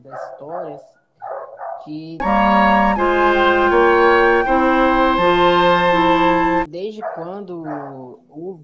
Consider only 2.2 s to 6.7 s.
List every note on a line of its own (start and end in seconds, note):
2.20 2.97 G3
2.20 2.96 A#3
2.20 2.94 C#5
2.20 2.95 A#5
2.95 3.70 G#3
2.95 4.44 F4
2.95 3.70 C5
2.95 3.32 G#5
3.33 5.16 G5
3.70 4.44 A#3
3.70 4.44 C#5
4.45 5.17 C4
4.45 5.20 E4
4.45 6.66 C5
5.16 6.65 F3
5.16 5.91 F4
5.16 6.64 A5
5.91 6.65 E4